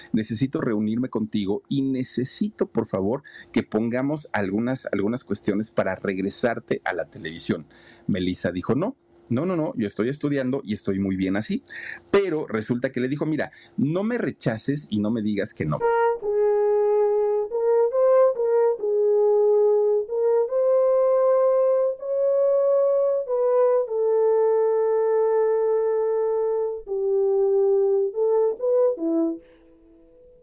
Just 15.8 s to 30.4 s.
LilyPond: \new Staff \with { instrumentName = "horn" } { \time 4/4 \tempo 4 = 141 ais'4 gis'2. | ais'4 c''4 ais'4 gis'4~ | gis'2 ais'4 c''4~ | c''2~ c''8 cis''4.~ |
cis''4. b'4. a'4~ | a'1~ | a'2 g'2~ | g'4 a'4 b'4 e'4 | }